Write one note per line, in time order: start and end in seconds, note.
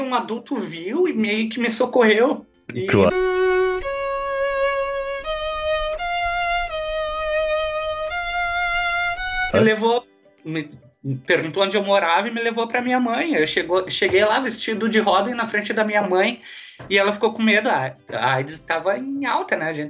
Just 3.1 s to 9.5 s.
3.10 3.80 F#4
3.82 5.24 C#5
5.24 5.95 D#5
5.98 6.69 F5
6.69 8.10 D#5
8.10 9.16 F5
9.16 9.52 F#5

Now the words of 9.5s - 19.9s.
me levou, me perguntou onde eu morava e me levou para minha mãe. Eu chegou, cheguei lá vestido de Robin na frente da minha mãe e ela ficou com medo. A AIDS estava em alta, né? A gente